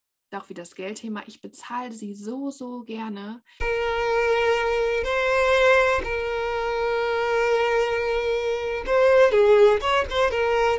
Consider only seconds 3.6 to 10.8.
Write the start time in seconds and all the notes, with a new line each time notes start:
3.60 A#4
5.03 C5
6.04 A#4
8.86 C5
9.31 G#4
9.80 C#5
10.10 C5
10.30 A#4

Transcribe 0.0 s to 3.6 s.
auch wie das Geldthema, ich bezahle sie so, so gerne,